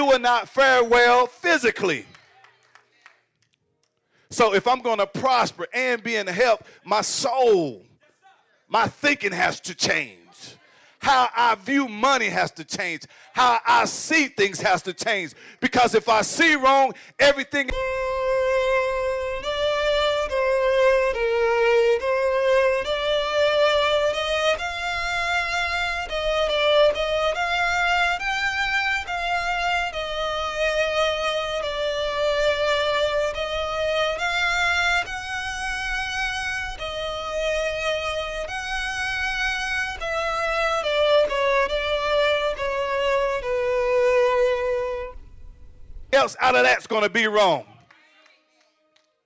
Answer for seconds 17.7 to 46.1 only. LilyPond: \new Staff \with { instrumentName = "violin" } { \time 4/4 \tempo 4 = 70 c''2 d''4 c''4 | ais'4 c''4 d''4. dis''8 | f''4.~ f''16 dis''8 d''8 dis''8 f''8.~ | f''16 g''4 f''4 dis''4.~ dis''16~ |
dis''16 d''2 dis''4 f''8.~ | f''16 fis''2 dis''4.~ dis''16~ | dis''16 fis''4.~ fis''16 e''4 d''8 cis''8 | d''4 cis''4 b'2 | }